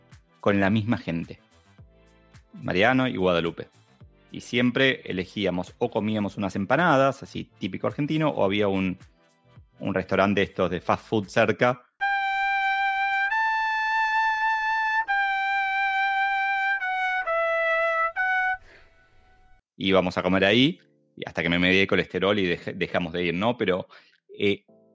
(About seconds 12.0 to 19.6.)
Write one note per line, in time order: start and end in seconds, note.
12.00 13.30 G5
13.30 15.05 A5
15.07 16.80 G5
16.80 17.24 F#5
17.25 18.13 E5
18.15 18.59 F#5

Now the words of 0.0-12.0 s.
con la misma gente. Mariano y Guadalupe. Y siempre elegíamos o comíamos unas empanadas, así típico argentino, o había un, un restaurante estos de fast food cerca,